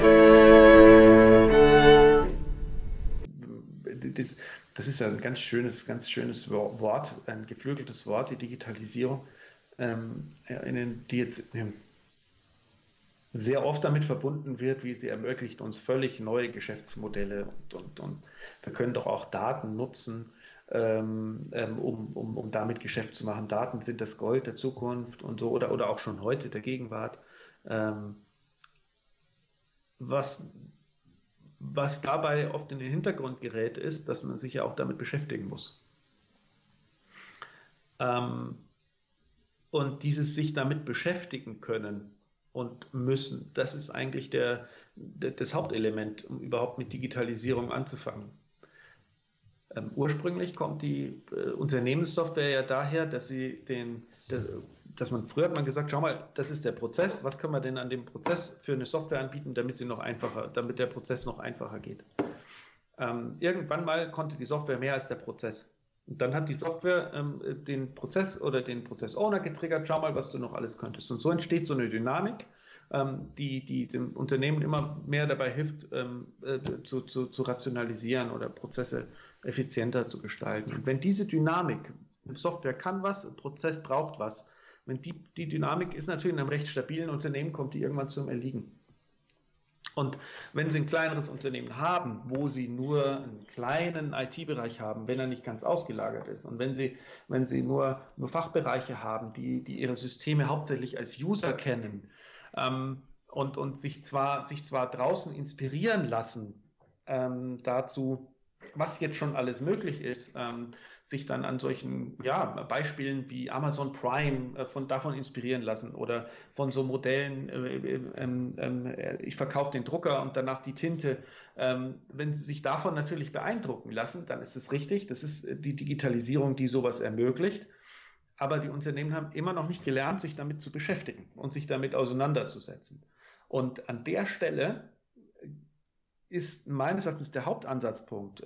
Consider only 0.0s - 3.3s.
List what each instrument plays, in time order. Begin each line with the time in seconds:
0.00 cello A3, viola A3, violin E4 C#5
0.73 cello A2
1.48 cello D3, violin A4 F#5